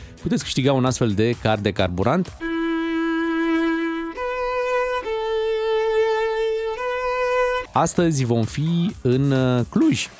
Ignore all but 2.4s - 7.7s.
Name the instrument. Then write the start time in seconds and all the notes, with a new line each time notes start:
violin
2.40 E4
4.16 B4
5.04 A4
6.76 B4